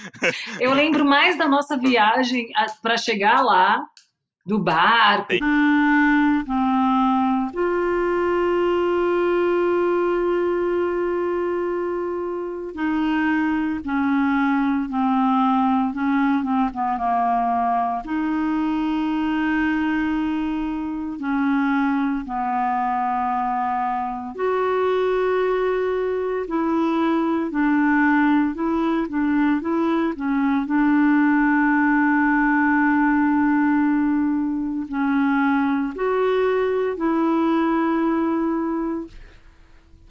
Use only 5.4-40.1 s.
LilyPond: \new Staff \with { instrumentName = "clarinet" } { \time 4/4 \tempo 4 = 57 d'4 c'4 f'2~ | f'2. dis'4 | cis'4 c'4 cis'8 c'16 b16 ais4 | dis'2. cis'4 |
b2 fis'2 | e'4 d'4 e'8 d'8 e'8 cis'8 | d'1 | cis'4 fis'4 e'2 | }